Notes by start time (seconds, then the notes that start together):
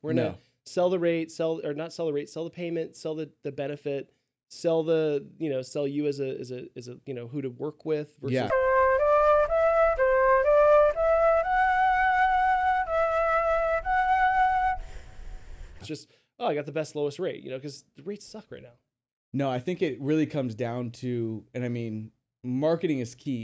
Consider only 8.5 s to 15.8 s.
8.50 C5
8.98 D5
9.48 E5
9.97 C5
10.43 D5
10.95 E5
11.43 F#5
12.86 E5
13.82 F#5